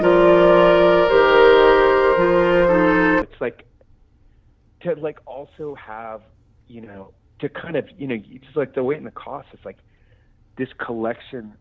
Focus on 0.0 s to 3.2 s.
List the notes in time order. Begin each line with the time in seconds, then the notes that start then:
0.00 F3 F4 A#4 D5
1.08 D#3 G4 C5
2.17 F3 F4
2.67 D#4 A4